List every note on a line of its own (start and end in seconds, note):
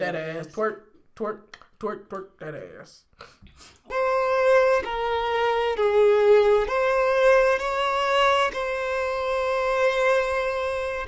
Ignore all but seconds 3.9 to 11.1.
3.90 4.82 C5
4.84 5.76 A#4
5.76 6.67 G#4
6.67 7.59 C5
7.59 8.51 C#5
8.52 11.06 C5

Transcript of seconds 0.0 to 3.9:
that ass. Twerk, twerk, twerk, twerk that ass. I